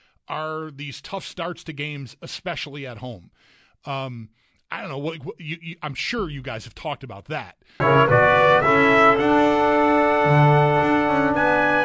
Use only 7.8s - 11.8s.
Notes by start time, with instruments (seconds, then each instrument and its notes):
7.80 double bass C#3, trombone E4, clarinet A#4, trumpet C#5
8.07 double bass B2, trombone F#4, clarinet B4, trumpet D5
8.35 double bass B3
8.61 double bass C#4, trombone E4, clarinet A4, trumpet E5
9.18 double bass D4, trombone D4, trumpet F#5
10.25 double bass D3
10.81 double bass D4
11.08 double bass C#4
11.34 double bass B3, clarinet B4, trumpet G#5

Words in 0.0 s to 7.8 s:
are these tough starts to games, especially at home. Um, I don't know what, what you, you, I'm sure you guys have talked about that